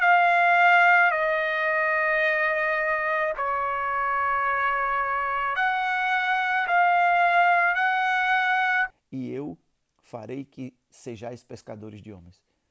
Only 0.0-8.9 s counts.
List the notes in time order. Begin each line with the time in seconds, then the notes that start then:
0.00 F5
1.11 D#5
3.36 C#5
5.56 F#5
6.67 F5
7.75 F#5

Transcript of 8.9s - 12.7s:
e eu farei que sejais pescadores de homens.